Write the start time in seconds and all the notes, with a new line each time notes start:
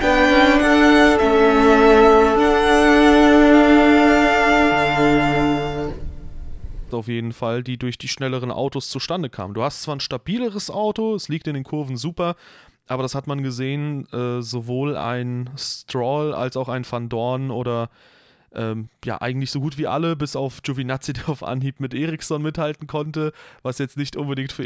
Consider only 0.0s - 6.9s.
0.00 B3 D4 B4 G5
0.29 C#4
0.59 D4 A4 F#5
1.18 A3 C#4 E5
2.34 D4 F#5
3.52 F5
4.71 D3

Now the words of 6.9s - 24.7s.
auf jeden Fall, die durch die schnelleren Autos zustande kam. Du hast zwar ein stabileres Auto, es liegt in den Kurven super, aber das hat man gesehen, äh, sowohl ein Stroll als auch ein Van Dorn oder ähm, ja, eigentlich so gut wie alle, bis auf Giovinazzi, der auf Anhieb mit Eriksson mithalten konnte, was jetzt nicht unbedingt für